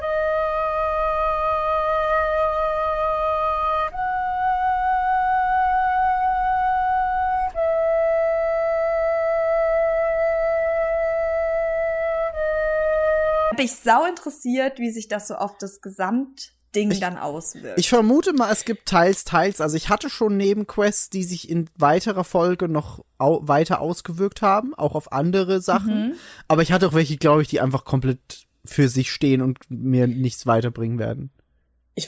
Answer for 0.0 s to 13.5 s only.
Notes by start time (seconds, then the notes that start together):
0.00 D#5
3.91 F#5
7.54 E5
12.32 D#5